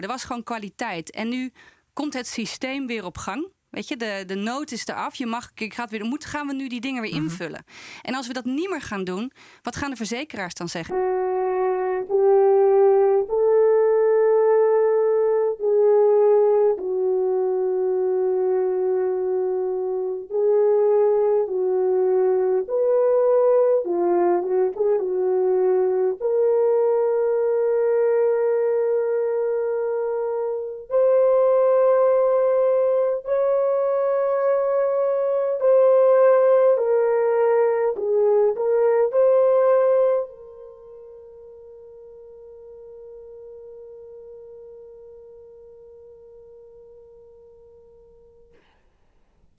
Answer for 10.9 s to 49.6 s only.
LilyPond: \new Staff \with { instrumentName = "horn" } { \time 4/4 \tempo 4 = 51 fis'4 g'4 a'2 | gis'4 fis'2. | gis'4 fis'4 b'4 f'8 fis'16 gis'16 | fis'4 ais'2.~ |
ais'4 c''2 cis''4~ | cis''4 c''4 ais'4 gis'8 ais'8 | c''4 ais'2.~ | ais'1 | }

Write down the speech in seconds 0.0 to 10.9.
Er was gewoon kwaliteit. En nu komt het systeem weer op gang. Weet je, de, de nood is eraf. Je mag, ik ga weer, moet, gaan we nu die dingen weer mhm. invullen? En als we dat niet meer gaan doen, wat gaan de verzekeraars dan zeggen?